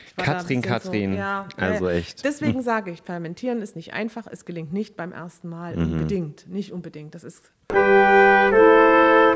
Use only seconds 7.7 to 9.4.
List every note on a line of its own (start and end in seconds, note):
7.70 8.51 G3
7.70 8.53 G4
7.70 8.51 B4
7.70 8.51 G5
8.51 9.34 A3
8.51 9.36 E4
8.51 9.35 A4
8.51 9.34 C5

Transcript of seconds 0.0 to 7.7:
Ich Katrin, Katrin, ja, also äh, echt. Deswegen sage ich, fermentieren ist nicht einfach. Es gelingt nicht beim ersten Mal. Mhm. Unbedingt. Nicht unbedingt. Das ist,